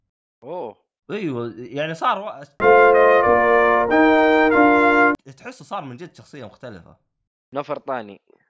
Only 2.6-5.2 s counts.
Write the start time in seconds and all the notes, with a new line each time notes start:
2.60 A3 F4 C5 F5
2.93 D#5
3.22 A#3 A#4 D5
3.89 D#4 G5
4.50 D4 F4 F5